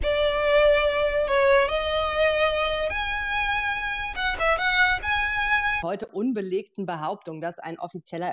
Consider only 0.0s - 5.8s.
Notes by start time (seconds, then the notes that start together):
0.02 D5
1.27 C#5
1.68 D#5
2.89 G#5
4.15 F#5
4.39 E5
4.58 F#5
5.02 G#5